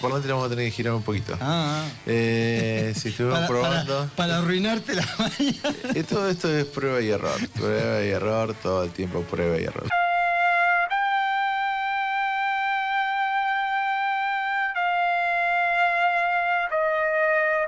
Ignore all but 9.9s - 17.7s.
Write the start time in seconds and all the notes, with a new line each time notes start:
9.90 F5
10.89 G5
14.75 F5
16.70 D#5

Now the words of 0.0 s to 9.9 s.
por delante le vamos a tener que girar un poquito. Ah, ah. Eh, si estuvimos para, probando. para- para arruinarte la mañana. Eh, todo esto es prueba y error, prueba y error, todo el tiempo prueba y error.